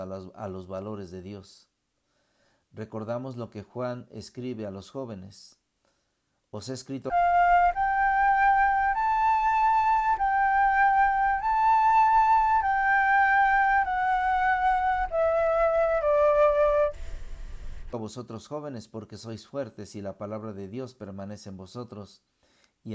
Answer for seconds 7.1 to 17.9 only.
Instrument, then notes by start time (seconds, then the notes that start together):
flute
7.10 F5
7.74 G5
8.94 A5
10.18 G5
11.40 A5
12.62 G5
13.84 F#5
15.10 E5
16.01 D5